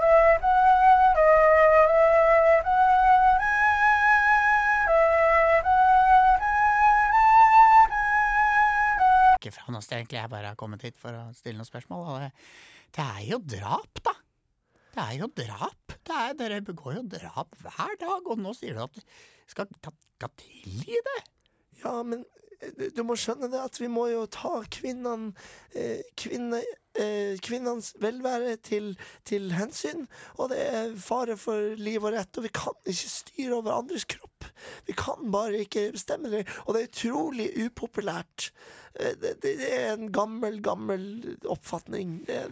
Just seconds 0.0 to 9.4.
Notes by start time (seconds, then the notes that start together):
0.00 E5
0.40 F#5
1.15 D#5
1.86 E5
2.63 F#5
3.38 G#5
4.86 E5
5.62 F#5
6.39 G#5
7.11 A5
7.89 G#5
8.98 F#5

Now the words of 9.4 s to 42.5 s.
ikke fra noe sted, egentlig. Jeg bare har kommet hit for å stille noen spørsmål. Og det, det er jo drap, da! Det er jo drap. Er, dere begår jo drap hver dag, og nå sier du at du skal, skal, skal tilgi det? Ja, men eh, du- må skjønne det at vi må jo ta kvinnene eh, eh, Kvinnenes velvære til, til hensyn. Og det er fare for liv og rett, og vi kan ikke styre over andres kropp. Vi kan bare ikke bestemme det. Og det er utrolig upopulært. Eh, det, det det er en gammel, gammel oppfatning, det,